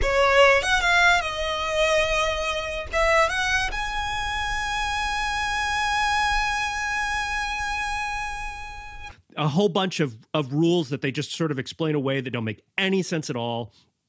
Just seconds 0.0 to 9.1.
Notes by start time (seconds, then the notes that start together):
0.02 C#5
0.62 F#5
0.80 F5
1.21 D#5
2.92 E5
3.29 F#5
3.71 G#5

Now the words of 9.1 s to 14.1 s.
a whole bunch of of rules that they just sort of explain away that don't make any sense at all.